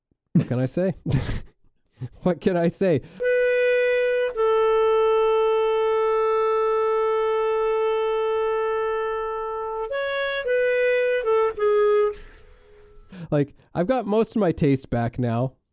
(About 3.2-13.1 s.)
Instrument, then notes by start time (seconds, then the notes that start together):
clarinet
3.20 B4
4.34 A4
9.90 C#5
10.45 B4
11.24 A4
11.56 G#4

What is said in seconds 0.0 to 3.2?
What can I say? what can I say?